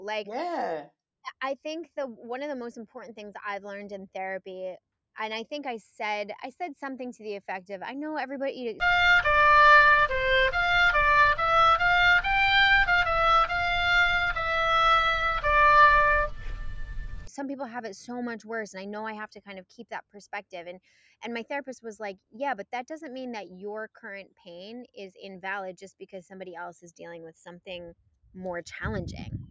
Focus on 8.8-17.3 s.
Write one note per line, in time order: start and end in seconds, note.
8.80 9.23 F5
9.23 10.08 D5
10.09 10.51 C5
10.52 10.93 F5
10.93 11.35 D5
11.37 11.78 E5
11.78 12.21 F5
12.23 12.86 G5
12.86 13.05 F5
13.05 13.47 E5
13.48 14.33 F5
14.35 15.41 E5
15.42 16.27 D5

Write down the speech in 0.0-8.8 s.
Like, yeah, I think the one of the most important things I've learned in therapy and I think I said I said something to the effect of I know everybody